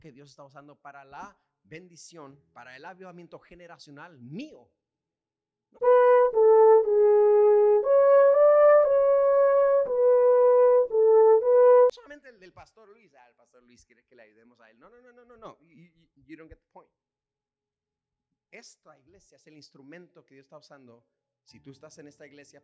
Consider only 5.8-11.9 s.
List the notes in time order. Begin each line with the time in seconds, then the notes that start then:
5.81 B4
6.33 A4
6.84 G#4
7.83 C#5
8.33 D5
8.84 C#5
9.86 B4
10.90 A4
11.41 B4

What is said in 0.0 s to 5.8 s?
que Dios está usando para la bendición, para el avivamiento generacional mío. No